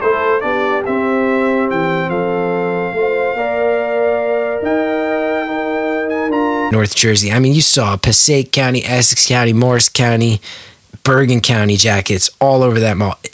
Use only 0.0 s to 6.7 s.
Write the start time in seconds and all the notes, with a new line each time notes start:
0.00 A3 E4 A4 C5
0.40 B3 D4 G4 D5
0.85 C4 E5
1.70 E3 G5
2.09 F3 A4 F5
2.93 A3 F4
2.99 C5
3.34 A#3 A#4 D5
4.62 D#4 D#5 G5
5.47 D#4 A#4
6.09 G#5
6.29 D4 F4 A#5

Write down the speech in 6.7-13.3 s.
North Jersey. I mean, you saw Passaic County, Essex County, Morris County, Bergen County jackets all over that mall.